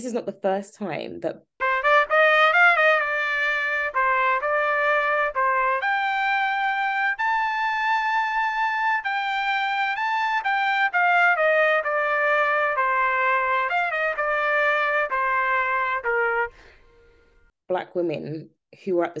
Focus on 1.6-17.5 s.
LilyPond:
\new Staff \with { instrumentName = "trumpet" } { \time 4/4 \tempo 4 = 129 c''8 d''8 dis''4 f''8 dis''8 d''4~ | d''4 c''4 d''2 | c''4 g''2. | a''1 |
g''2 a''4 g''4 | f''4 dis''4 d''2 | c''2 f''8 dis''8 d''4~ | d''4 c''2 ais'4 | }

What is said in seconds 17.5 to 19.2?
Black women who are at the